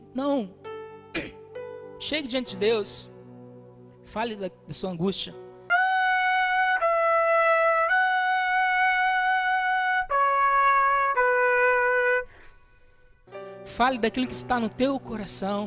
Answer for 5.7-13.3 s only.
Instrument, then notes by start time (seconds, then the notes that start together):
trumpet
5.70 F#5
6.80 E5
7.89 F#5
10.09 C#5
11.15 B4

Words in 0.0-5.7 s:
Não. Chegue diante de Deus. Fale da, da sua angústia.